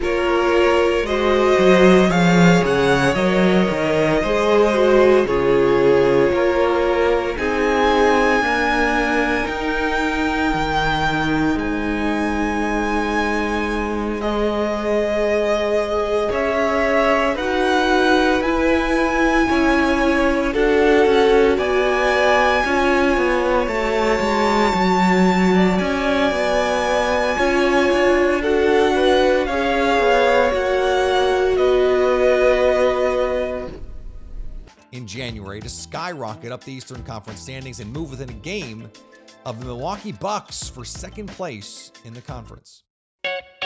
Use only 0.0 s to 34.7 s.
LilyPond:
<<
  \new Staff \with { instrumentName = "violin" } { \time 4/4 \tempo 4 = 57 cis''4 dis''4 f''8 fis''8 dis''4~ | dis''4 cis''2 gis''4~ | gis''4 g''2 gis''4~ | gis''4. dis''2 e''8~ |
e''8 fis''4 gis''2 fis''8~ | fis''8 gis''2 a''4.~ | a''8 gis''2~ gis''8 fis''4 | f''4 fis''4 dis''2 | }
  \new Staff \with { instrumentName = "violin" } { \time 4/4 ais'4 c''4 cis''2 | c''4 gis'4 ais'4 gis'4 | ais'2. c''4~ | c''2.~ c''8 cis''8~ |
cis''8 b'2 cis''4 a'8~ | a'8 d''4 cis''2~ cis''8~ | cis''16 d''4.~ d''16 cis''4 a'8 b'8 | cis''2 b'2 | }
  \new Staff \with { instrumentName = "viola" } { \time 4/4 f'4 fis'4 gis'4 ais'4 | gis'8 fis'8 f'2 dis'4 | ais4 dis'2.~ | dis'4. gis'2~ gis'8~ |
gis'8 fis'4 e'2 fis'8~ | fis'4. f'4 fis'4.~ | fis'2 f'4 fis'4 | gis'4 fis'2. | }
  \new Staff \with { instrumentName = "cello" } { \time 4/4 ais4 gis8 fis8 f8 cis8 fis8 dis8 | gis4 cis4 ais4 c'4 | d'4 dis'4 dis4 gis4~ | gis2.~ gis8 cis'8~ |
cis'8 dis'4 e'4 cis'4 d'8 | cis'8 b4 cis'8 b8 a8 gis8 fis8~ | fis8 cis'8 b4 cis'8 d'4. | cis'8 b8 ais4 b2 | }
>>